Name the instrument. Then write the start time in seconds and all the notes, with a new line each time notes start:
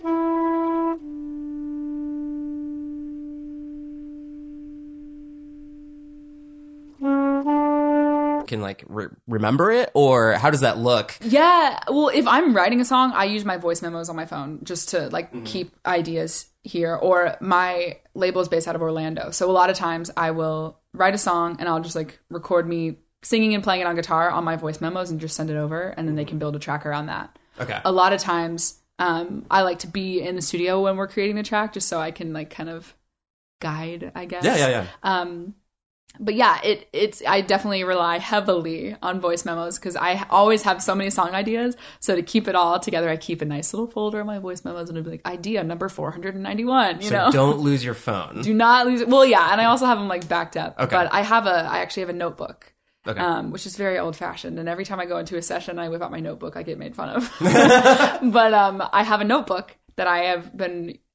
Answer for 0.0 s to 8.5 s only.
saxophone
0.00 E4
0.95 D4
6.98 C#4
7.42 D4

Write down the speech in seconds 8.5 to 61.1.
can like re- remember it or how does that look Yeah. Well, if I'm writing a song, I use my voice memos on my phone just to like mm-hmm. keep ideas here. Or my label is based out of Orlando. So a lot of times I will write a song and I'll just like record me singing and playing it on guitar on my voice memos and just send it over and then they can build a track around that. okay A lot of times um, I like to be in the studio when we're creating the track just so I can like kind of guide, I guess. yeah yeah yeah Um, but yeah, it it's I definitely rely heavily on voice memos because I always have so many song ideas. So to keep it all together, I keep a nice little folder of my voice memos and it'll be like idea number four hundred and ninety one. You So know, don't lose your phone. do not lose it. Well, yeah, and I also have them like backed up. Okay. But I have a I actually have a notebook. Okay. Um, which is very old fashioned, and every time I go into a session, I whip out my notebook. I get made fun of, but um, I have a notebook that I have been